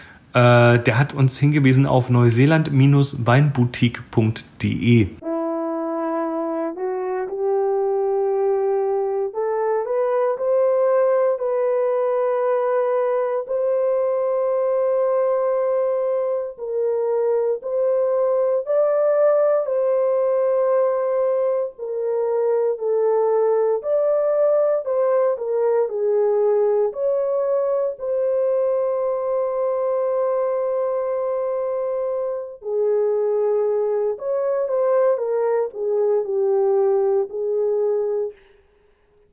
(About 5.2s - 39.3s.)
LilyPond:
\new Staff \with { instrumentName = "horn" } { \time 4/4 \tempo 4 = 58 e'4. fis'8 g'2 | a'8 b'8 c''4 b'2 | c''2. ais'4 | c''4 d''4 c''2 |
ais'4 a'4 d''4 c''8 ais'8 | gis'4 cis''4 c''2~ | c''2~ c''8 gis'4. | cis''8 c''8 ais'8 gis'8 g'4 gis'4 | }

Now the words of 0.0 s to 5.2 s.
äh, der hat uns hingewiesen auf neuseeland-weinboutique.de.